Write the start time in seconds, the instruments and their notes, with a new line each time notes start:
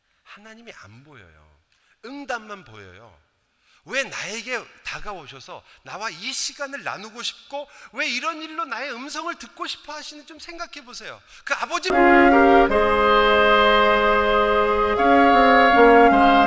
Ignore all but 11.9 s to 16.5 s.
11.90 bassoon C#4, clarinet F4, oboe G#4, flute F5
12.31 clarinet G4, oboe A#4
12.68 bassoon G#3, clarinet G#4, oboe C5, flute D#5
14.96 bassoon C#4, oboe C#5, flute F5
15.32 bassoon C4
15.72 bassoon A#3, clarinet C#4
16.10 bassoon G#3, oboe C5